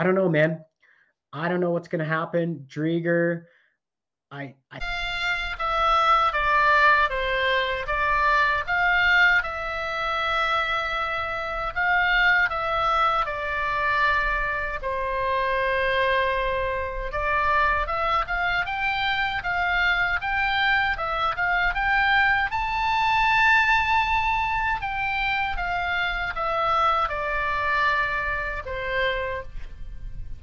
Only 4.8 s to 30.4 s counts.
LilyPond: \new Staff \with { instrumentName = "oboe" } { \time 4/4 \tempo 4 = 78 f''4 e''4 d''4 c''4 | d''4 f''4 e''2~ | e''4 f''4 e''4 d''4~ | d''4 c''2. |
d''4 e''8 f''8 g''4 f''4 | g''4 e''8 f''8 g''4 a''4~ | a''2 g''4 f''4 | e''4 d''2 c''4 | }